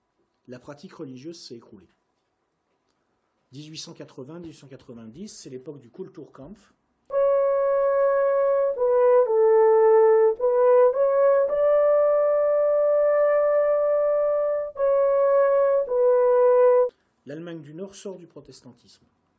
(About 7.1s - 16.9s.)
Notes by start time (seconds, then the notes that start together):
7.10 C#5
8.76 B4
9.26 A4
10.39 B4
10.93 C#5
11.48 D5
14.76 C#5
15.87 B4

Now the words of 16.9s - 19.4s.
L'Allemagne du Nord sort du protestantisme.